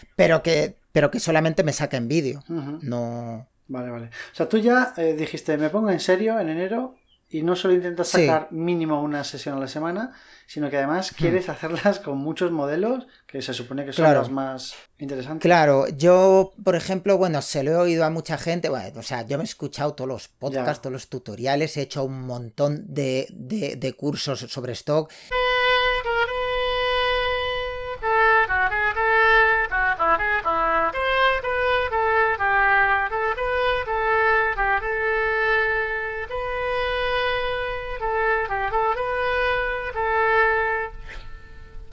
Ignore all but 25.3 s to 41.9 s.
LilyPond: \new Staff \with { instrumentName = "oboe" } { \time 4/4 \tempo 4 = 123 b'4. ais'8 b'2~ | b'4. a'4 fis'8 gis'8 a'8~ | a'4 fis'8 e'8 gis'8 e'4 c''8~ | c''8 b'4 a'4 g'4. |
a'8 b'4 a'4. g'8 a'8~ | a'2~ a'8 b'4.~ | b'2 a'4 g'8 a'8 | b'2 a'2 | }